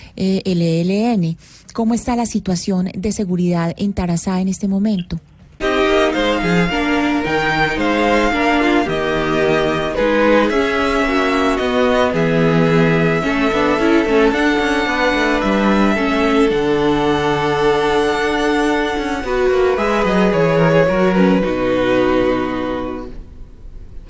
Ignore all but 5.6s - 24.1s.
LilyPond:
<<
  \new Staff \with { instrumentName = "violin" } { \time 4/4 \tempo 4 = 110 dis''4 f''2 g''4 | f''2 dis''2 | b'4 e''2 dis''4 | e''1 |
fis''2 e''2 | fis''1~ | fis''2 e''8 dis''8 cis''4~ | cis''8 b'2.~ b'8 | }
  \new Staff \with { instrumentName = "violin" } { \time 4/4 g'4 c''8 gis'8 ais'2 | c''4 ais'8 f'8 g'2 | gis'2 fis'2 | gis'2 a'2~ |
a'4 b'2 a'4~ | a'1~ | a'4 b'2~ b'8 ais'16 gis'16 | ais'4 fis'2. | }
  \new Staff \with { instrumentName = "viola" } { \time 4/4 dis'2 d'4 dis'4~ | dis'4 d'4 ais2 | dis'4 cis'2 b4~ | b2 cis'8 d'8 e'8 cis'8 |
d'2. cis'4 | d'1~ | d'4 fis'4 gis'2 | fis'8 cis'8 dis'2. | }
  \new Staff \with { instrumentName = "cello" } { \time 4/4 c'8 ais8 gis8 f8 ais4 dis4 | gis4 ais4 dis2 | gis4 cis'4 ais4 b4 | e2 a8 b8 cis'8 a8 |
d'8 cis'8 b8 a8 g4 a4 | d2. d'4~ | d'8 cis'8 b8 ais8 gis8 fis8 e4 | fis4 b,2. | }
>>